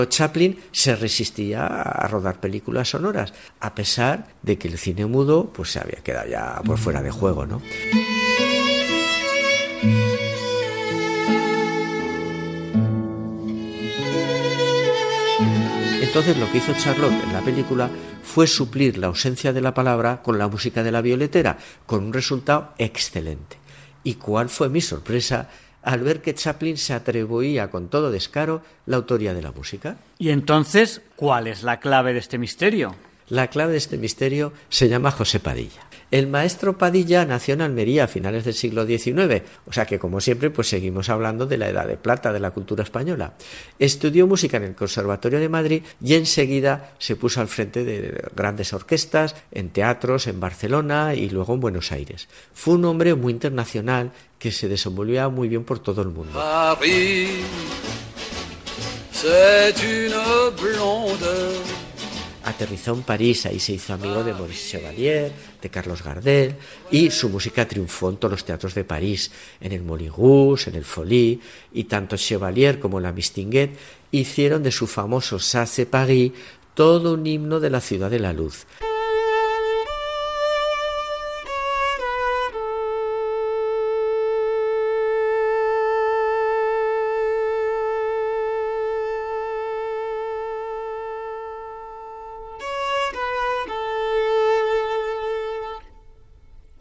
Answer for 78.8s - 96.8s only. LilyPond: \new Staff \with { instrumentName = "violin" } { \time 4/4 \tempo 4 = 113 a'2 d''2~ | d''4 cis''4 b'4 a'4~ | a'1~ | a'1~ |
a'1~ | a'1~ | a'2 cis''4 b'4 | a'1 | }